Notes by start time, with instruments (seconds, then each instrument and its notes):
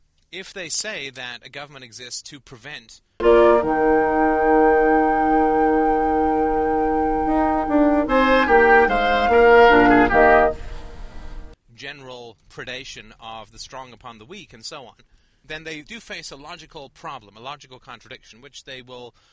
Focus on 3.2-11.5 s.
3.20 bassoon A#3, clarinet F4, oboe A#4, flute D5
3.58 bassoon D#3, clarinet D#4, flute G5
7.25 bassoon D#4
7.68 bassoon D4
8.06 bassoon C4, oboe C5, flute G#5
8.47 bassoon A#3, oboe G4, flute G5
8.87 bassoon G#3, oboe C5, flute F5
9.28 bassoon A#3, oboe A#4
9.68 bassoon A#2, clarinet D4
9.89 oboe G#4
10.08 bassoon D#3, clarinet A#3, oboe G4, flute D#5